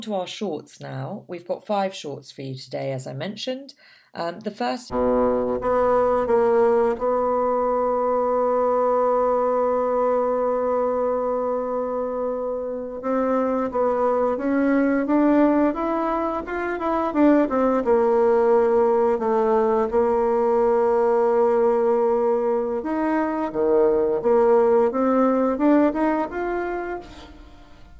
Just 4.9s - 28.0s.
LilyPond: \new Staff \with { instrumentName = "bassoon" } { \time 4/4 \tempo 4 = 87 b,4 b4 ais4 b4~ | b1~ | b2.~ b8. c'16~ | c'8. b4 cis'4 d'4 e'16~ |
e'8. f'8 e'8 d'8 c'8 ais4~ ais16~ | ais8. a4 ais2~ ais16~ | ais2 dis'4 dis4 | ais4 c'4 d'8 dis'8 f'4 | }